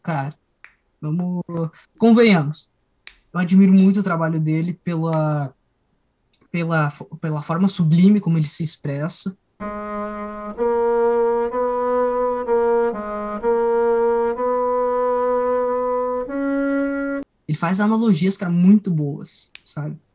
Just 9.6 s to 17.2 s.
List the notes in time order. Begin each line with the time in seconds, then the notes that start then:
9.60 G#3
10.57 A#3
11.50 B3
12.46 A#3
12.92 G#3
13.41 A#3
14.35 B3
16.27 C#4